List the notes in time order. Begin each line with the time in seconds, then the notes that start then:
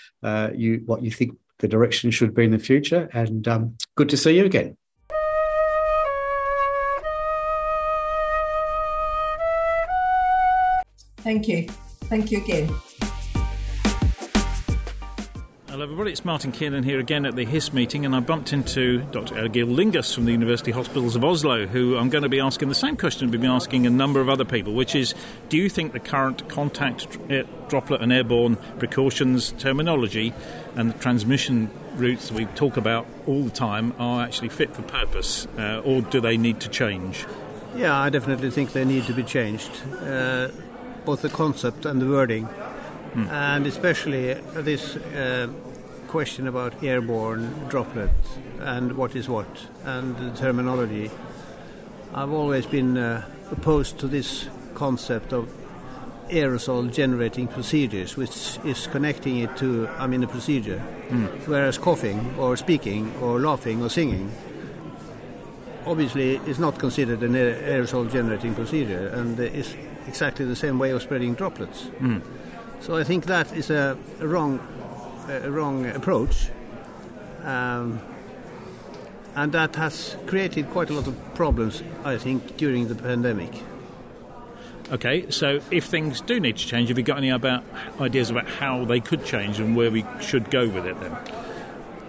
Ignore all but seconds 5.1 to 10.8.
5.10 D#5
6.04 C#5
7.01 D#5
9.38 E5
9.87 F#5